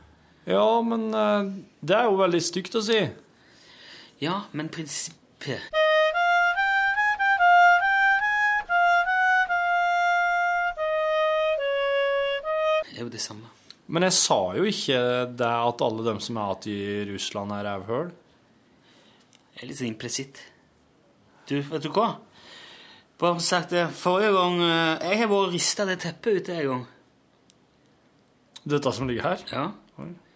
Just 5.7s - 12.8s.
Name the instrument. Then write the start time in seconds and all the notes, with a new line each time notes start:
clarinet
5.72 D#5
6.13 F5
6.55 G5
6.95 G#5
7.18 G5
7.38 F5
7.80 G5
8.20 G#5
8.68 F5
9.05 F#5
9.47 F5
10.76 D#5
11.57 C#5
12.42 D#5